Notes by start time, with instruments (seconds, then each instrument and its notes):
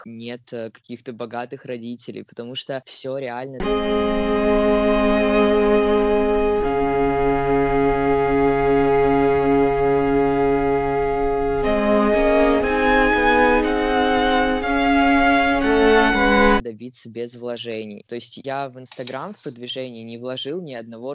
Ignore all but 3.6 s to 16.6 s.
3.60 cello G#3, viola C4, violin G#4 D#5
6.62 cello C#3, viola C#4, violin F5
11.61 cello G#3, viola C4, violin D#5
12.13 cello A#3, viola C#4
12.62 cello C4, viola D#4, violin G#5
13.14 cello B3
13.63 cello C4, violin F#5
14.62 cello C#4, viola C#4, violin F5
15.60 cello A3, violin A4 F#5
16.13 cello G#3, violin B4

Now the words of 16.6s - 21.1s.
добиться без вложений. То есть я в Инстаграм в продвижении не вложил ни одного